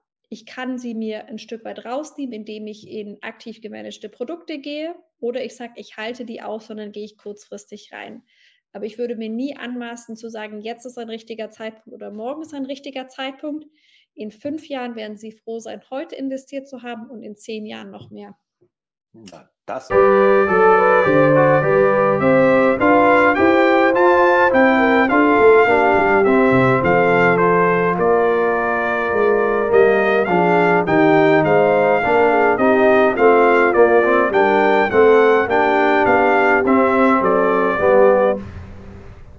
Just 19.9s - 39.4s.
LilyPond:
<<
  \new Staff \with { instrumentName = "trumpet" } { \time 4/4 \tempo 4 = 104 d''1 | e''4 f''4 g''4 a''4 | g''4 f''2 e''4 | f''4 c''4 d''2~ |
d''4 dis''4 f''4 g''4 | f''2 dis''4 f''4 | d''4 g''4 fis''4 g''4 | f''4 e''4 d''2 | }
  \new Staff \with { instrumentName = "horn" } { \time 4/4 b'4 a'8 b'8 c''4 b'4 | c''4 b'4 c''2~ | c''8 ais'8 a'4 g'2 | a'2 ais'2~ |
ais'2 gis'4 g'4 | c''4 ais'8 gis'8 g'4 f'4~ | f'4 ais'4 a'4 g'4~ | g'2 a'4 g'4 | }
  \new Staff \with { instrumentName = "trombone" } { \time 4/4 g'4 a'4 g'8 fis'8 g'4~ | g'4 f'4 g'4 f'4 | e'4 f'4 d'4 c'4~ | c'4 f'2.~ |
f'4 ais4 d'4 dis'4~ | dis'4 d'4 dis'4 c'4 | ais8 c'8 d'4 c'4 d'4~ | d'4 c'2 b4 | }
  \new Staff \with { instrumentName = "tuba" } { \time 4/4 g4 fis4 d4 g4 | c'4 d'4 e'4 f'4 | c'4 d'8 a8 ais8 g8 c'8 c8 | f2 ais2 |
gis4 g4 f4 dis4 | gis4 ais4 c'4 a4 | ais4 g4 a4 ais4 | b4 c'4 fis4 g4 | }
>>